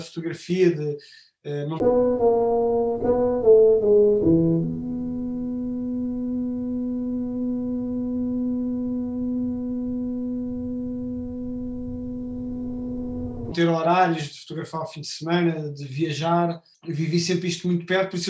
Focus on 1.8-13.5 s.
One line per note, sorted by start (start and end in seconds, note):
1.80 2.19 B3
2.19 3.00 A#3
3.03 3.42 B3
3.42 3.80 A3
3.80 4.21 G#3
4.22 4.61 E3
4.61 13.52 B3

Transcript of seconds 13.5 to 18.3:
ter horários, de fotografar ao fim de semana, de viajar. Eu vivi sempre isto muito perto, por isso